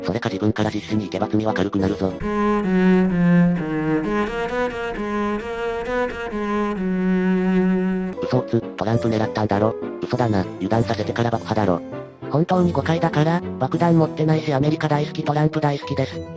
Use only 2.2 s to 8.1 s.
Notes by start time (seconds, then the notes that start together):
2.21 G#3
2.64 F#3
3.10 F3
3.59 D#3
4.04 G#3
4.27 A#3
4.49 B3
4.71 A#3
4.96 G#3
5.40 A#3
5.86 B3
6.11 A#3
6.31 G#3
6.76 F#3